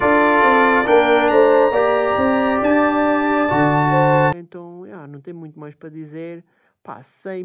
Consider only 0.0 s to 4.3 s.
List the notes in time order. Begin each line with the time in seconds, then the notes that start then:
0.00 D4 F4 A4 D5
0.42 C4
0.85 A#3 D4 A#4 G5
1.28 A3 C5 A#5
1.71 A#3 G4 D5
2.17 C4
2.62 D4 A5
3.48 D3 F#4
3.90 C5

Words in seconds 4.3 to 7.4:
então yeah, não tem muito mais para dizer pá, sei